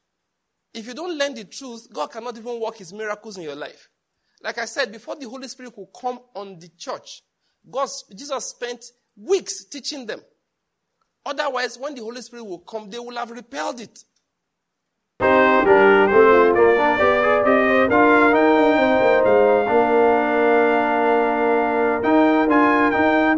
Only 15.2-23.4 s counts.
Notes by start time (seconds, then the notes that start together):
15.20 C4 D#4 G4 C5
15.64 G3 D4 A#4
16.07 A3 C4 C5
16.31 F4
16.54 A#3 D5
16.76 D4 A#4
16.97 B3 G4 D5
17.22 G#4
17.44 C4 G4 D#5
17.66 C5
17.87 D4 F4 A#4 F5
18.31 D#4 G5
18.56 D4
18.77 C4 C5
19.00 A#3
19.24 G#3 F5
19.67 A#3 D4 A#4
22.02 D#4 G5
22.47 D4 F4 G#5
22.90 D#4 G5